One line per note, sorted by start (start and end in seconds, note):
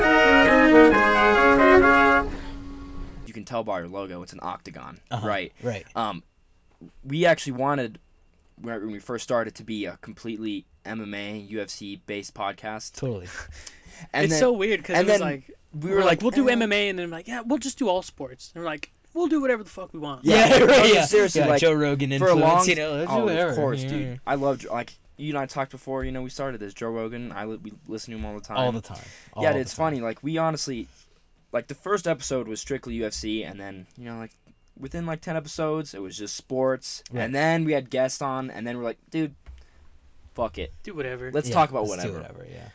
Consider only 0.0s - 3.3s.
0.00 0.24 D#4
0.00 0.47 A#4
0.00 0.90 D#5
0.00 0.44 F#5
0.24 0.46 C#4
0.46 0.69 C4
0.46 0.92 D#4
0.46 0.68 G#5
0.71 0.92 A#3
0.71 0.90 F#5
0.90 1.36 G#3
0.90 1.59 G#4
0.90 1.34 C5
0.90 1.12 G#5
1.14 1.34 F#5
1.34 2.25 C#4
1.34 1.57 C#5
1.34 1.56 F5
1.57 1.81 F#4
1.57 1.79 C5
1.57 1.79 D#5
1.81 2.26 G#4
1.81 2.26 C#5
1.81 2.25 F5